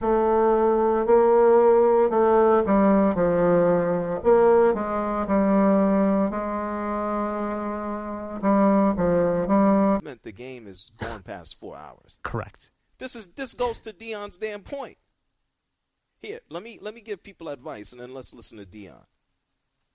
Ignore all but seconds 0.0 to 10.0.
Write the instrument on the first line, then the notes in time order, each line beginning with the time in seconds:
bassoon
0.00 A3
1.05 A#3
2.10 A3
2.66 G3
3.14 F3
4.23 A#3
4.74 G#3
5.27 G3
6.30 G#3
8.41 G3
8.96 F3
9.47 G3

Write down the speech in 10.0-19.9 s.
meant the game is going past four hours. Correct. This is this goes to Deion's damn point. Here, let me let me give people advice, and then let's listen to Deion.